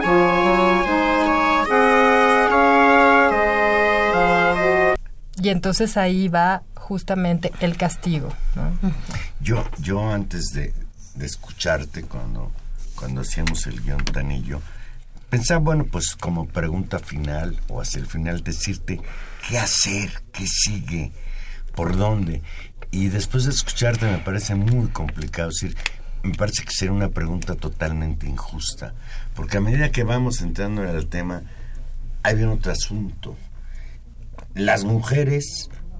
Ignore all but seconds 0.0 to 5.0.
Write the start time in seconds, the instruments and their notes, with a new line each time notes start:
0.00 bassoon F3, saxophone F4, viola C#5, trumpet G#5
0.43 bassoon F#3
0.84 bassoon G#3, saxophone D#4, viola C5
1.26 viola C#5
1.65 bassoon C4, saxophone G#4, viola D#5, trumpet F#5
2.48 bassoon C#4, viola C#5, trumpet F5
3.29 bassoon G#3, viola C5, trumpet D#5
4.12 bassoon F3, trumpet F5
4.54 saxophone F#4, trumpet D#5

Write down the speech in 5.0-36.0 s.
Y entonces ahí va justamente el castigo, ¿no? Yo, yo antes de, escucharte cuando, cuando hacíamos el guion Tanillo, pensaba, bueno, pues como pregunta final o hacia el final decirte qué hacer, qué sigue, por dónde. Y después de escucharte me parece muy complicado, decir, me parece que sería una pregunta totalmente injusta, porque a medida que vamos entrando en el tema, hay bien otro asunto. Las mujeres